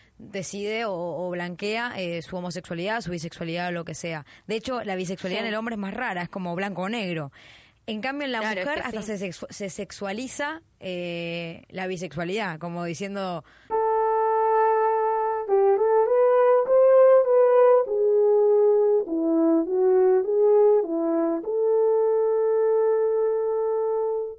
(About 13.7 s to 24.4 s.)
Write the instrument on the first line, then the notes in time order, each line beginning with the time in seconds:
horn
13.70 A4
15.48 G4
15.77 A4
16.06 B4
16.66 C5
17.25 B4
17.87 G#4
19.07 E4
19.66 F#4
20.24 G#4
20.83 E4
21.43 A4